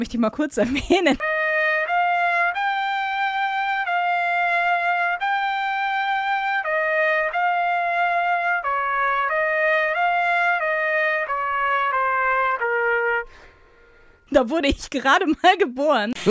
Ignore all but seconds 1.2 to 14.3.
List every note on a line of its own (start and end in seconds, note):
1.20 1.86 D#5
1.87 2.53 F5
2.54 3.86 G5
3.86 5.17 F5
5.20 6.64 G5
6.64 7.30 D#5
7.32 8.63 F5
8.63 9.29 C#5
9.29 9.94 D#5
9.94 10.60 F5
10.60 11.26 D#5
11.27 11.92 C#5
11.92 12.58 C5
12.60 13.26 A#4